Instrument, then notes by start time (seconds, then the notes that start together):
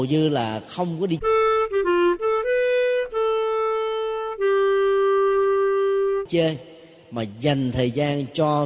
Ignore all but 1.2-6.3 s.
clarinet
1.21 A4
1.70 G4
1.83 F4
2.18 A4
2.44 B4
3.11 A4
4.38 G4